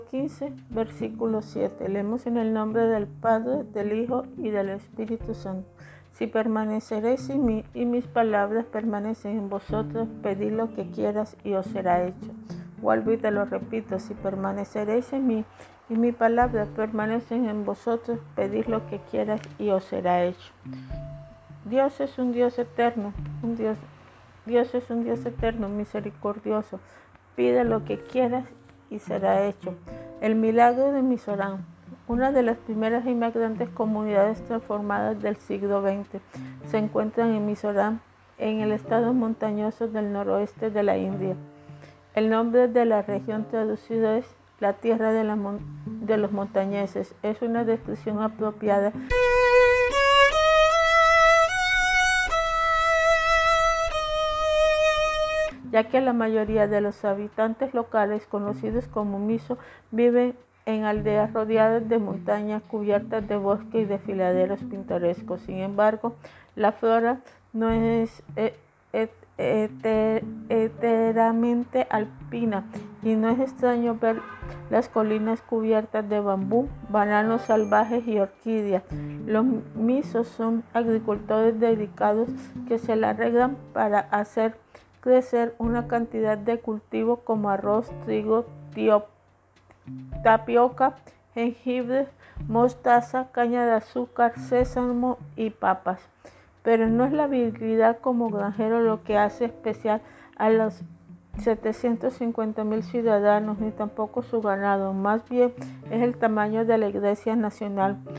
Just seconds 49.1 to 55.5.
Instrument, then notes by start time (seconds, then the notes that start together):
violin
49.10 B4
49.91 C#5
50.31 D#5
50.71 E5
51.48 F#5
52.30 E5
53.91 D#5